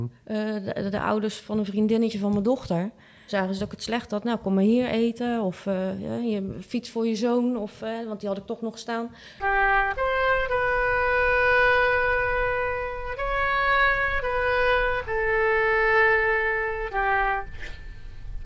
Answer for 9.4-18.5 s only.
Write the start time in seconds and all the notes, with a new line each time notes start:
9.40 G4
9.96 C5
10.49 B4
13.17 C#5
14.22 B4
15.06 A4
16.91 G4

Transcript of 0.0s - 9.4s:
Eh, de, de ouders van een vriendinnetje van mijn dochter zagen ze dat ik het slecht had. Nou, kom maar hier eten of ja, je fiets voor je zoon, of, want die had ik toch nog staan.